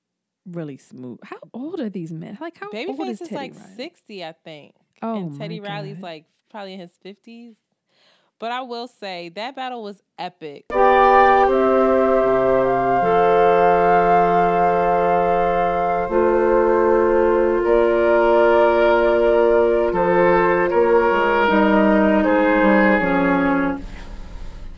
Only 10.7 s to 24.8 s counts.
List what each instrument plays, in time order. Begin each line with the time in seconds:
10.70 bassoon B3, clarinet G4, oboe D5, flute G5
11.46 bassoon C4, oboe C5, flute E5
12.23 bassoon C3
12.63 flute F5
13.01 bassoon F3, clarinet A4
16.08 bassoon A3, clarinet F4, flute C5
17.64 bassoon A#3, oboe A#4, flute D5
19.92 bassoon F3, oboe A4, flute C5
20.68 bassoon A#3, oboe A#4, flute C#5
21.10 bassoon G#3
21.47 bassoon G3, clarinet D#4, flute D#5
22.23 bassoon G#3, oboe G#4, flute C5
22.61 bassoon G3
22.98 bassoon F3, clarinet C#4, flute C#5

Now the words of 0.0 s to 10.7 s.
really smooth. How old are these men? Like how old is is Teddy like Riley? sixty, I think. Oh and Teddy Riley's God. like probably in his fifties. But I will say that battle was epic.